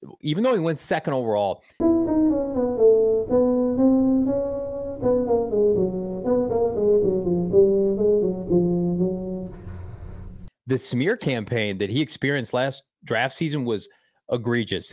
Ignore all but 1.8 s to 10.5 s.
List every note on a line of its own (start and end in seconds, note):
1.80 2.05 E4
2.07 2.29 D#4
2.29 2.54 C#4
2.54 2.77 B3
2.77 3.27 A3
3.29 3.77 B3
3.77 4.25 C4
4.25 5.00 C#4
5.02 5.26 B3
5.26 5.50 A#3
5.50 5.75 G#3
5.75 6.24 F#3
6.24 6.49 B3
6.50 6.75 A#3
6.75 7.00 G#3
7.03 7.25 F#3
7.25 7.49 F3
7.51 7.97 G3
7.97 8.21 G#3
8.21 8.46 F#3
8.49 8.98 F3
8.98 9.48 F#3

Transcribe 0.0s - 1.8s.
even though he went second overall,